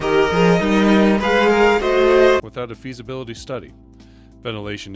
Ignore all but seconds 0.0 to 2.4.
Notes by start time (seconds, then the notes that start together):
0.00 D#3 G4 A#4 D#5
0.31 F3 G#4
0.59 G3 D#4 A#4
1.19 G#3 G#4 B4 F5
1.49 A#4
1.80 A3 F#4 C5 D#5